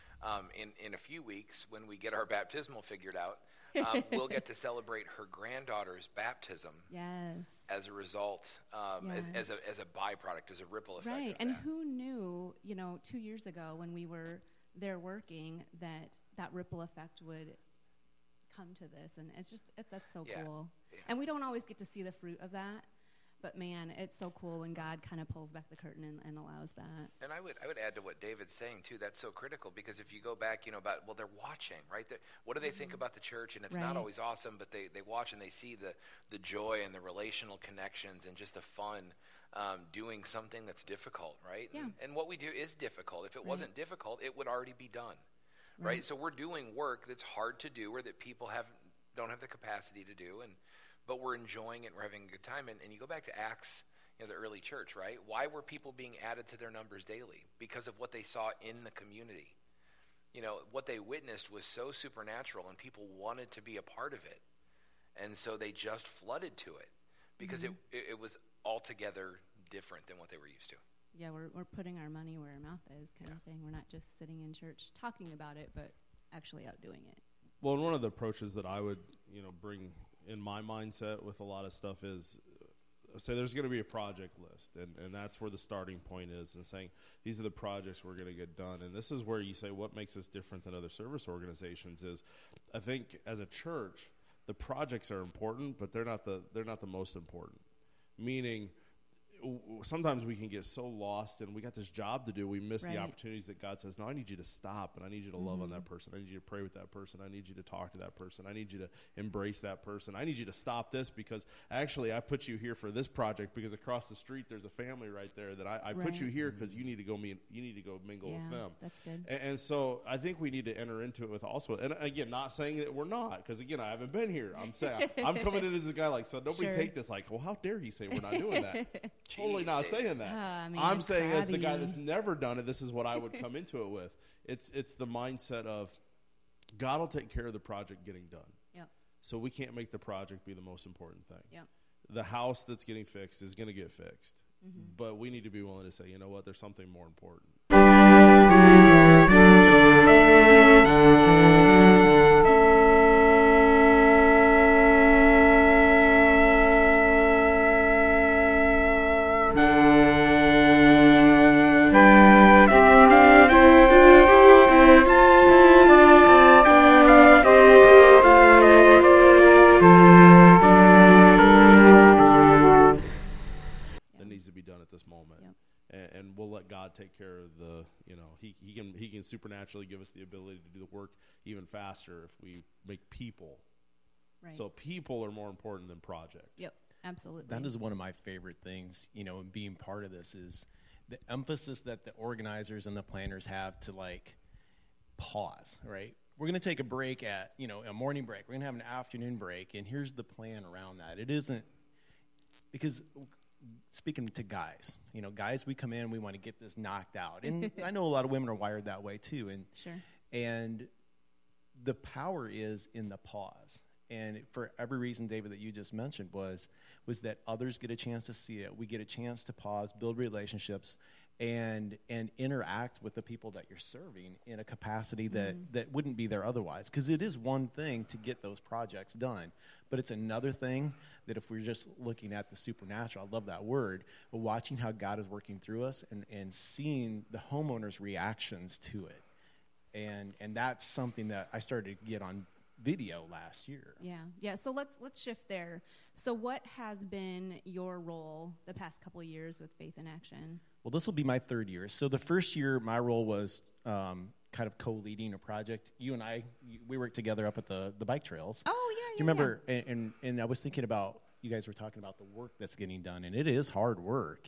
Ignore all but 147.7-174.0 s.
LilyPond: <<
  \new Staff \with { instrumentName = "trumpet" } { \time 4/4 \tempo 4 = 76 b'4 cis''4 d''4 e''4 | fis''2 e''2~ | e''1~ | e''2. fis''4~ |
fis''2 g''4 e''8 f''8 | g''2 a''2 | g''8 f''8 dis''4 f''8 dis''8 d''4 | c''4 d''4 ais'4 a'4 | }
  \new Staff \with { instrumentName = "saxophone" } { \time 4/4 g'2 a'2~ | a'1~ | a'1~ | a'1~ |
a'2 b'4 g'4 | c''2. d''4~ | d''4 c''2~ c''8 ais'8 | a'2~ a'8 g'4 fis'8 | }
  \new Staff \with { instrumentName = "viola" } { \time 4/4 d'4 e'4 d'4. cis'8 | d'2 cis'2~ | cis'1~ | cis'2. d'4~ |
d'2. c'8 d'8 | e'8 f'8 g'8 e'8 f'2 | d'4 g'4 f'2~ | f'4 d'2. | }
  \new Staff \with { instrumentName = "cello" } { \time 4/4 g4 fis8 e8 fis8 d8 a4 | d8 e8 fis8 d8 a2~ | a1~ | a2. d4~ |
d2 g4 c'4~ | c'8 d'8 e'8 c'8 f'8 e'8 d'8 c'8 | b4 c'8 ais8 a4 ais4 | f4 fis4 g4 d4 | }
>>